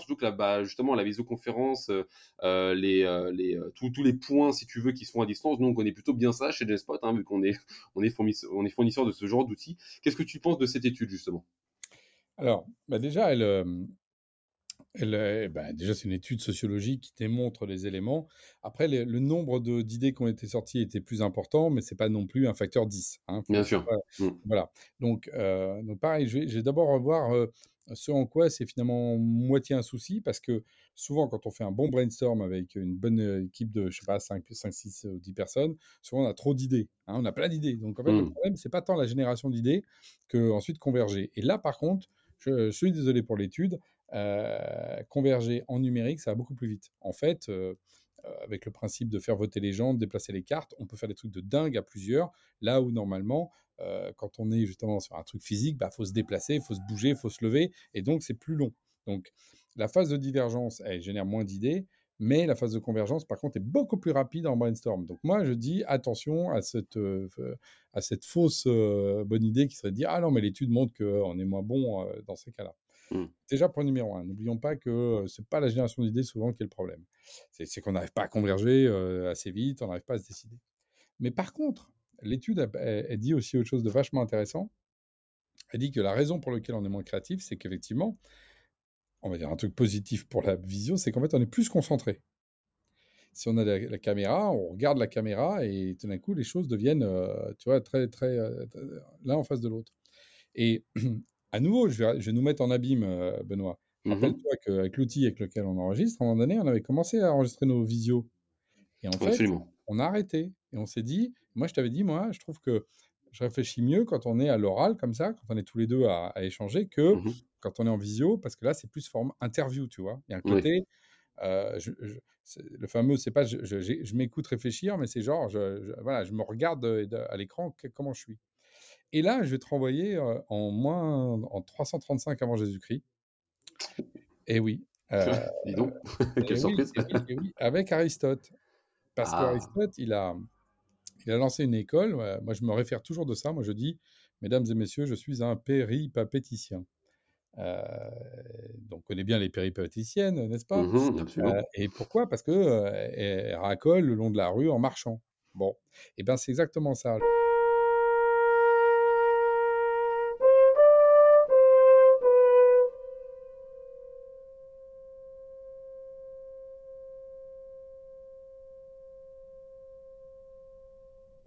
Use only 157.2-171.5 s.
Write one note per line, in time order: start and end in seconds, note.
157.20 160.38 A#4
160.40 160.75 C5
160.75 161.47 D5
161.49 162.20 C5
162.21 162.92 B4
162.92 171.47 C5